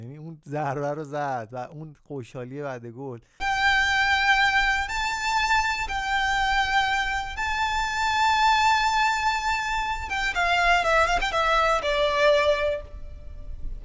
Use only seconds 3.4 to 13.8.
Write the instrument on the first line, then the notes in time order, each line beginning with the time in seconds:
violin
3.40 G5
4.88 A5
5.88 G5
7.36 A5
10.09 G5
10.34 F5
10.84 E5
11.06 F5
11.21 G5
11.32 E5
11.82 D5